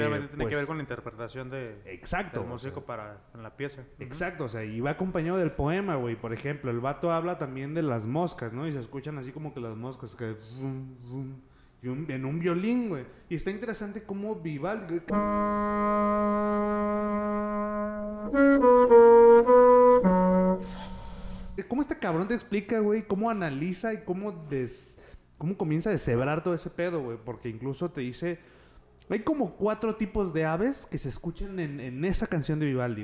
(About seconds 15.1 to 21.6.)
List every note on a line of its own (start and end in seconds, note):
15.10 18.29 G#3
18.31 18.59 C#4
18.59 18.87 B3
18.88 19.44 A#3
19.44 20.00 B3
20.02 20.58 F#3